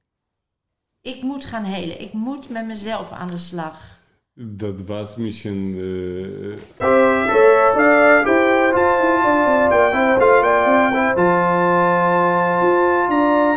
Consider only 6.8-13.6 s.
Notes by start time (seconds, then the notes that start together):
6.80 C4 G4 C5 E5
7.28 A3 A4 C#5
7.75 D4 D5 F5
8.23 E4 G4 C5 G5
8.71 F4 A5
8.99 E4
9.24 D4 D5
9.45 C4
9.70 A#3 G5
9.92 C4 E4 C5
10.18 A3 F4 F5
10.41 A#3 D5 G5
10.65 C4
10.92 E4 C5
11.16 F3 F4 A5
12.61 F4
13.08 D4 D5 A#5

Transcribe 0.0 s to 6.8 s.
Ik moet gaan helen. Ik moet met mezelf aan de slag. Dat was misschien een